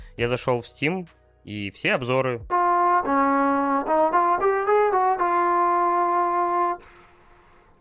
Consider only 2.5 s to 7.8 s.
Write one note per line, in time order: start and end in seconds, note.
2.50 3.04 F4
3.05 3.86 C#4
3.87 4.12 D#4
4.12 4.38 F4
4.40 4.66 G4
4.66 4.92 G#4
4.92 5.18 F#4
5.18 6.79 F4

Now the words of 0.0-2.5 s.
я зашел в Steam, и все обзоры